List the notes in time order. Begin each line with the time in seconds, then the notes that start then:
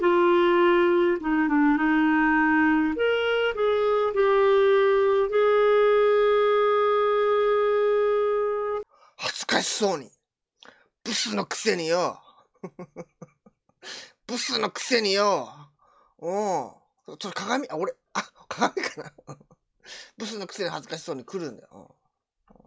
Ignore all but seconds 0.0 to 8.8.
0.00 F4
1.20 D#4
1.48 D4
1.76 D#4
2.95 A#4
3.55 G#4
4.13 G4
5.29 G#4